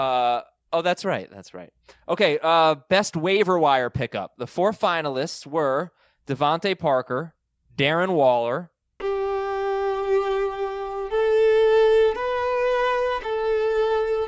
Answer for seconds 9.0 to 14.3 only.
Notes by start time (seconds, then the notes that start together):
9.00 G4
11.10 A4
12.15 B4
13.23 A4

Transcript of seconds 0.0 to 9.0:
Uh, oh, that's right. That's right. Okay. Uh, best waiver wire pickup. The four finalists were DeVante Parker, Darren Waller,